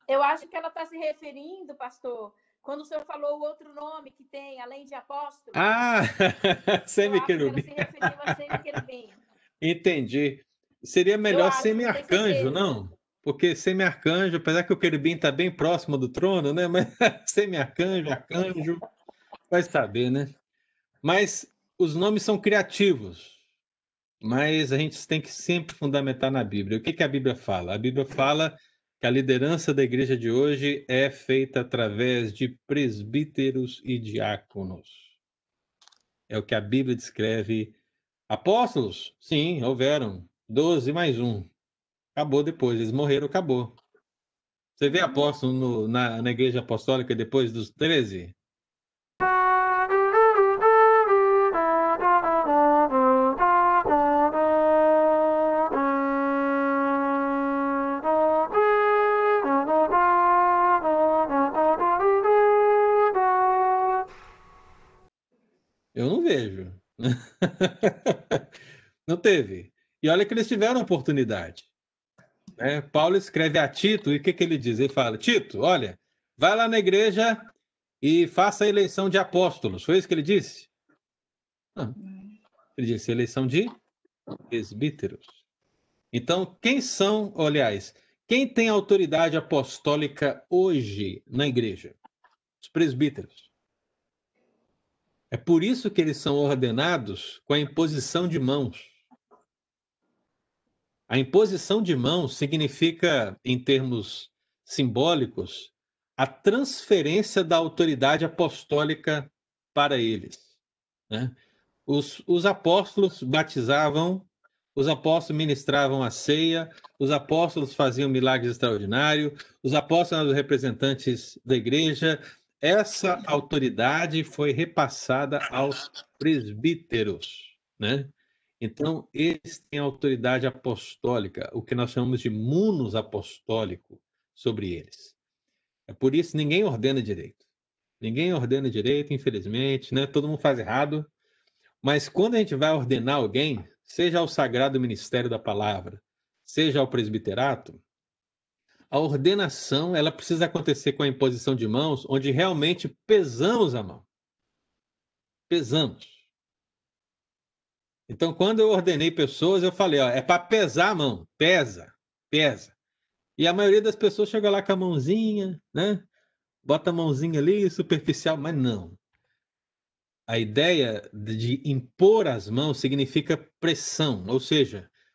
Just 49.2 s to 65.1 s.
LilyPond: \new Staff \with { instrumentName = "trombone" } { \time 4/4 \tempo 4 = 129 fis'4. g'8 a'8 g'8 a'4 | g'4 e'4 f'8 e'8 d'4 | c'4 f'4 d'4 dis'4~ | dis'2 cis'2~ |
cis'2. dis'4 | gis'2 cis'8 dis'8 f'4~ | f'4 dis'4 cis'8 dis'8 f'8 g'8 | gis'2 fis'2 | }